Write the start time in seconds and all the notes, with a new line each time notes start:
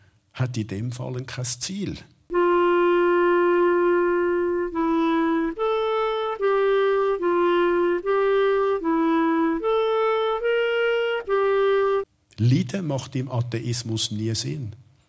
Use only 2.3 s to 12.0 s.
2.30 F4
4.71 E4
5.56 A4
6.39 G4
7.19 F4
8.03 G4
8.80 E4
9.60 A4
10.40 A#4
11.27 G4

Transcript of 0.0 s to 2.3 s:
hat in dem Fall kein Ziel.